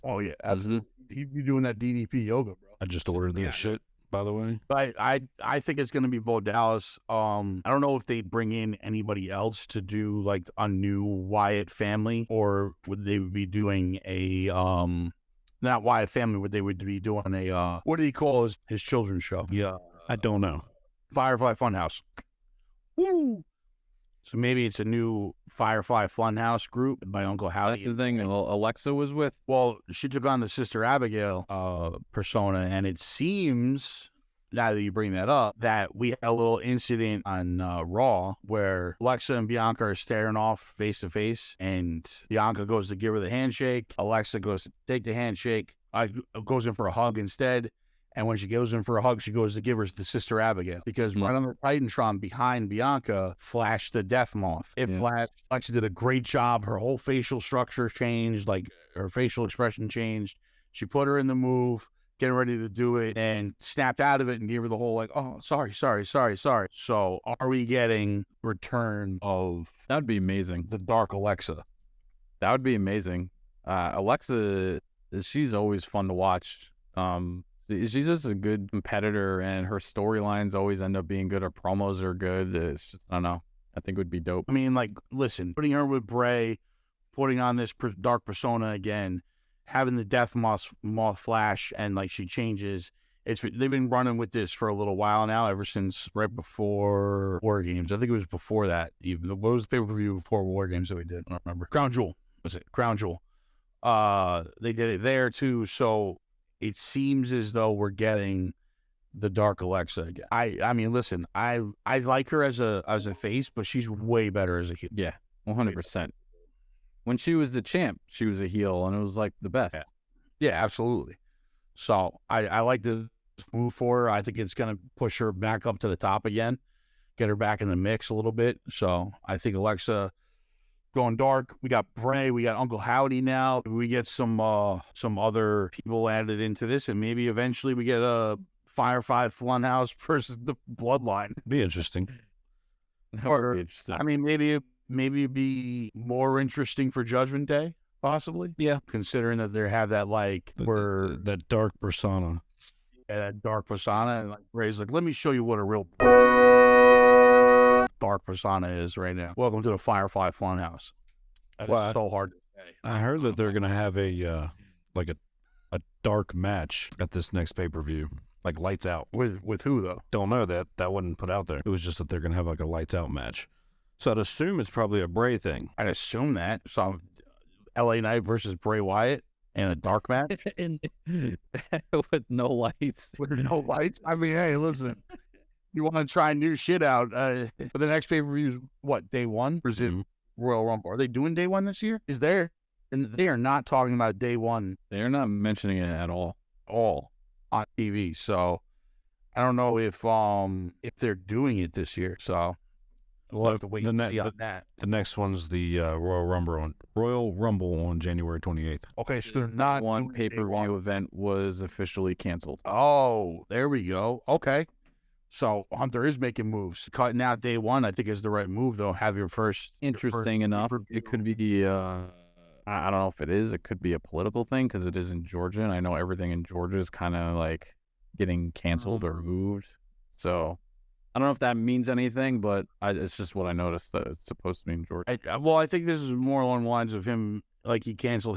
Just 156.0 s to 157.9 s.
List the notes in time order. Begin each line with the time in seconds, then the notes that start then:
156.00 B3 F#4 B4 D#5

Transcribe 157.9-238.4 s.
dark persona is right now. Welcome to the Firefly Funhouse. That is Well, I- so hard to say. I heard that they're gonna have a uh, like a a dark match at this next pay per view, like lights out. With with who though? Don't know that that wasn't put out there. It was just that they're gonna have like a lights out match. So I'd assume it's probably a Bray thing. I'd assume that. So, L.A. Knight versus Bray Wyatt in a dark match And- with no lights. with no lights. I mean, hey, listen. You want to try new shit out? Uh, but the next pay per view is what day one? Or is it Mhm. Royal Rumble? Are they doing day one this year? Is there? And they are not talking about day one They're not mentioning it at all. all on TV. So I don't know if um if they're doing it this year. So we'll have to wait The and ne- see on that. The next one's the uh, Royal Rumble on Royal Rumble on January twenty eighth. Okay, so they're not One doing pay per view event was officially canceled. Oh, there we go. Okay. So Hunter is making moves. Cutting out day one, I think is the right move though. Have your first your first Interesting enough, it could be. Uh, I don't know if it is. It could be a political thing because it is in Georgia, and I know everything in Georgia is kind of like getting canceled or moved. So I don't know if that means anything, but I, it's just what I noticed that it's supposed to be in Georgia. I- well, I think this is more along the lines of him, like he canceled